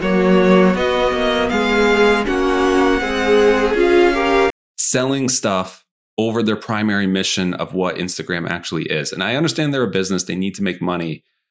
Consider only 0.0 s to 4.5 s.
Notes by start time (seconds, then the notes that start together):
0.00 F#3 A#3 F#4 C#5
0.73 B3 D#5
1.12 A#3
1.49 G#3 G#4 F5
2.25 A#3 C#4 F#4 F#5
3.00 G#3 C4 G#4
3.74 C#4 F4 F5
4.13 G4 A#4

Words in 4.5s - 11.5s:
selling stuff over their primary mission of what Instagram actually is. And I understand they're a business, they need to make money,